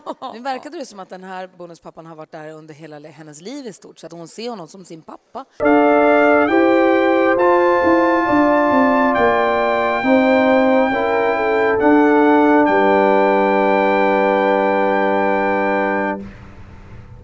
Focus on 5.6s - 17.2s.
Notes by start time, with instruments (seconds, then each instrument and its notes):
5.60 tuba D4, trombone A4, horn D5, trumpet F5
6.47 tuba E4, trombone G4, horn C5, trumpet G5
7.36 tuba F4, trombone F4, trumpet A5
7.83 tuba E4
8.25 tuba D4, horn D5
8.71 tuba C4
9.14 tuba A#3, trumpet G5
10.02 tuba C4, trombone D#4, horn C5
10.89 tuba C#4, trombone E4, horn A#4
11.36 horn A4
11.78 trombone D4, tuba D4, trumpet F#5
12.65 tuba G3, horn B4, trumpet G5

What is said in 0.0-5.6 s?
Ja. Nu verkade det som att den här bonuspappan har varit där under hela hennes liv i stort, så att hon ser honom som sin pappa,